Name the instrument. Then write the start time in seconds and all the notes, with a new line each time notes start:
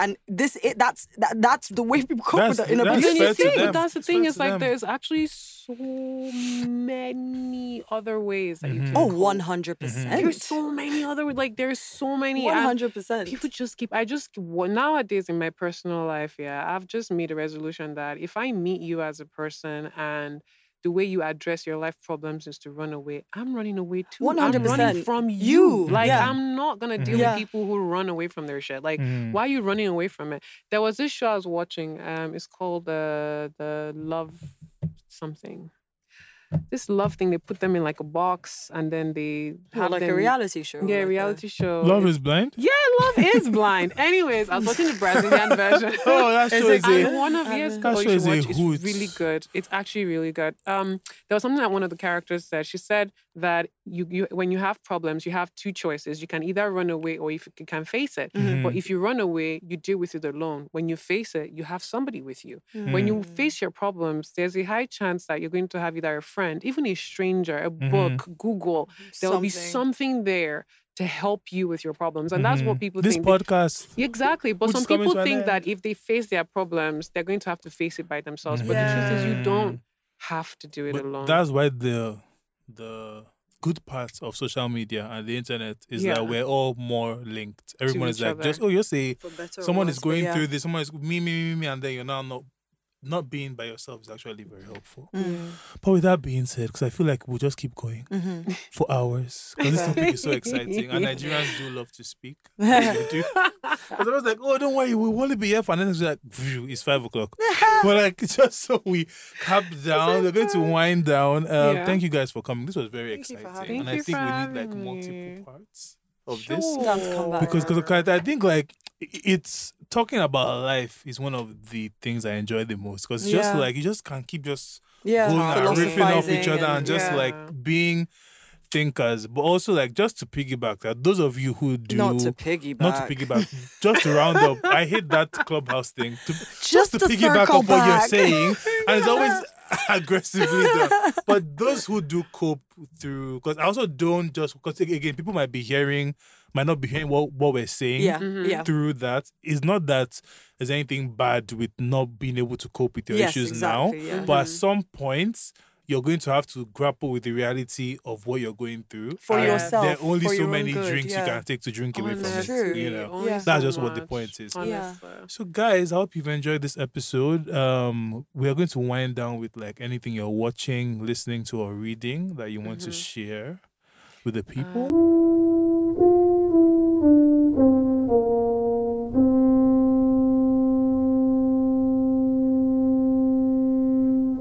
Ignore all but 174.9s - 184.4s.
tuba
174.90 E4
175.98 F4
176.49 E4
177.00 D4
177.56 C4
178.08 A#3
179.14 C4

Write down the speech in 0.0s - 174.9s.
And this, it, that's that, that's the way people cope That's- with it in a that's But place. you see, but that's the It's thing. fair It's like them. there's actually so many other ways that you mm-hmm. can. Oh, cope. 100 mm-hmm. There's so many other like there's so many. Hundred percent. People just keep. I just well, nowadays in my personal life, yeah, I've just made a resolution that if I meet you as a person and the way you address your life problems is to run away, I'm running away too. I'm running from you. You, Like yeah. I'm not gonna deal Yeah. with people who run away from their shit. Like Mhm. why are you running away from it? There was this show I was watching. Um, it's called the the Love something. This love thing, they put them in like a box and then they have like them, a reality show. Yeah, like a- reality show. Love is blind. yeah, love is blind. Anyways, I was watching the Brazilian version. Oh, that Is show it is good? a And one of I yes, haven't- That oh, show is a watch. It's really good. It's actually really good. Um, there was something that one of the characters said. She said that you, you when you have problems, you have two choices. You can either run away or if you can face it. Mm-hmm. But if you run away, you deal with it alone. When you face it, you have somebody with you. When you Mm-hmm. face your problems, there's a high chance that you're going to have either a friend, even a stranger, a Mm-hmm. book, Google. There will be Something. something there to help you with your problems, and that's what Mhm. people This think. podcast. Exactly. But some people think that if they face their problems, they're going to have to face it by themselves. But the truth is, you don't have to do it But alone. that's why the the good parts of social media and the internet is Yeah. that we're all more linked. Everyone is each like, just oh, you say For someone worse, is going yeah. through this, someone is me, me, me, me, and then you're now not not being by yourself is actually very helpful. Mm. But with that being said, because I feel like we'll just keep going Mhm. for hours because this topic is so exciting, and Nigerians do love to speak. Because I was like, oh, don't worry, we'll only be here for, and then it's like, it's five o'clock. but like, just so we calm down, we're going to wind down. Uh, Yeah. Thank you guys for coming. This was very Thank exciting, and. I think we need like multiple me. parts of this You have to come back. because because I think like it's talking about life is one of the things I enjoy the most because just like you just can't keep just yeah, going and riffing off each other and just Yeah. like being thinkers, but also like just to piggyback that those of you who do not to piggyback. not to piggyback, just to round up. I hate that clubhouse thing. To, Just to to piggyback up what you're saying, and it's always aggressively done. But those who do cope through, because I also don't just because again, people might be hearing, might not be hearing what what we're saying Yeah, Mhm. yeah. through that. It's not that there's anything bad with not being able to cope with your Yes, issues now, yeah. but at some point. You're going to have to grapple with the reality of what you're going through. For and yourself, There are only so many good, drinks yeah. you can take to drink away from it. You know. Yeah. so That's just what the point is. Honestly. So guys, I hope you've enjoyed this episode. Um, we are going to wind down with like anything you're watching, listening to, or reading that you want to Mhm. share with the people.